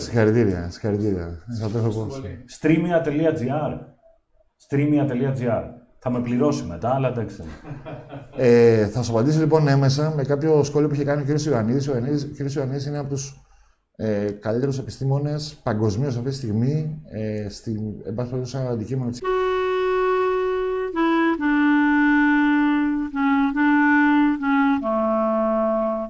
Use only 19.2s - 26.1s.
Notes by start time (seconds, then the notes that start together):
19.22 F#4
20.93 E4
21.37 D4
23.11 C#4
23.52 D4
24.38 C#4
24.80 A3